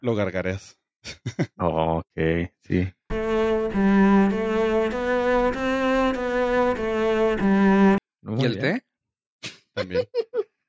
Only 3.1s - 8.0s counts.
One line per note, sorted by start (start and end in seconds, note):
3.10 3.70 A3
3.73 4.31 G3
4.31 4.91 A3
4.91 5.53 B3
5.54 6.14 C4
6.14 6.75 B3
6.76 7.37 A3
7.40 7.98 G3